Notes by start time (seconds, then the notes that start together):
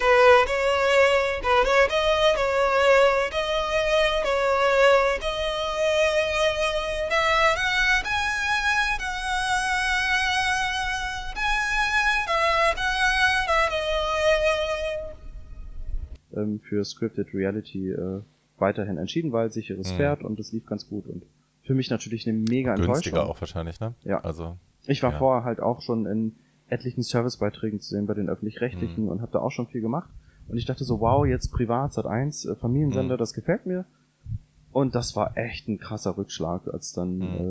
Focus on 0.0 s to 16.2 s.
0.00 B4
0.46 C#5
1.43 B4
1.64 C#5
1.89 D#5
2.36 C#5
3.31 D#5
4.24 C#5
5.21 D#5
7.10 E5
7.56 F#5
8.04 G#5
8.98 F#5
11.35 G#5
12.26 E5
12.76 F#5
13.47 E5
13.69 D#5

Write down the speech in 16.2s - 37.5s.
ähm, für Scripted Reality äh, weiterhin entschieden, weil sicheres mhm. Pferd und das lief ganz gut und für mich natürlich eine mega Günstiger Enttäuschung. Günstiger auch wahrscheinlich, ne? Ja. Also. Ich war ja. vorher halt auch schon in etlichen Servicebeiträgen zu sehen bei den öffentlich-rechtlichen mhm. und habe da auch schon viel gemacht. Und ich dachte so, wow, jetzt privat, Sat 1, äh, Familiensender, mhm. das gefällt mir. Und das war echt ein krasser Rückschlag, als dann mhm.